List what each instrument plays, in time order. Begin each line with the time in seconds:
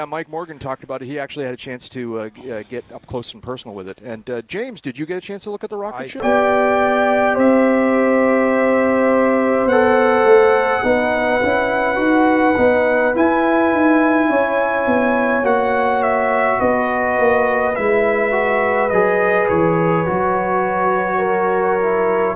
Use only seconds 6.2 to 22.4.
6.20 tuba B3, trombone G4, horn D5, trumpet G5
7.34 tuba C4, horn C5, trumpet E5
9.65 tuba B3, trombone A4, trumpet F#5
10.24 tuba A3
10.83 tuba B3, trombone D#4, horn B4
11.42 tuba C#4, trombone E4
11.95 tuba D#4, trombone F#4
12.57 tuba B3, trombone D#4
13.14 trombone E4, tuba E4, trumpet G#5
13.72 tuba D#4
14.29 tuba C#4, horn C#5
14.86 tuba B3
15.43 tuba A#3, trombone F#4, trumpet F#5
16.02 trumpet E5
16.59 tuba B3, horn B4, trumpet D#5
17.18 tuba A#3
17.75 tuba G#3, trombone E4, trumpet E5
18.31 trombone F#4
18.89 tuba F#3, trombone G#4, trumpet D#5
19.48 tuba E3, trumpet C#5
20.06 tuba F#3, trombone F#4
21.18 horn A#4
21.79 trombone E4